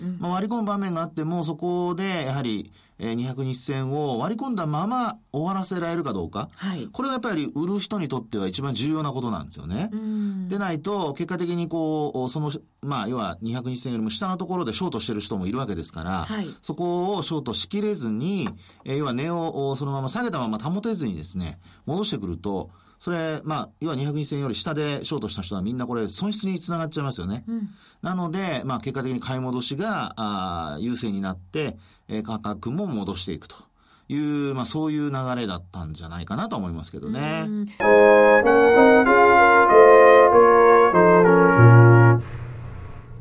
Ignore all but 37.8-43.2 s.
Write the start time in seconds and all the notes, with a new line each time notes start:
37.80 G#3 D#4 C5 G#5
38.42 A#3 C#4 A#4 F#5
38.75 C4 D#4
39.05 C#4 F4 G#4 F5
39.38 A#4
39.68 A3 C5 D#5
40.31 A#3 A#4 C#5
40.92 F3 D#4 A4 C5
41.24 C#4 A#4
41.56 A#2 F4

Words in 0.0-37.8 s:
うん、まあ、割り込む場面があっても、そこで、やはり、えー、200日線を割り込んだまま終わらせられるかどうか。はい。これがやっぱり売る人にとっては一番重要なことなんですよね。うん。でないと、結果的にこう、その、まあ、要は200日線よりも下のところでショートしてる人もいるわけですから、はい。そこをショートしきれずに、えー、要は値をそのまま下げたまま保てずにですね、戻してくると、それ、まあ、要は200日線より下でショートした人はみんなこれ損失につながっちゃいますよね。うん、なので、まあ、結果的に買い戻しが、あ優勢になって、えー、価格も戻していくと。いう、まあそういう流れだったんじゃないかなと思いますけどね。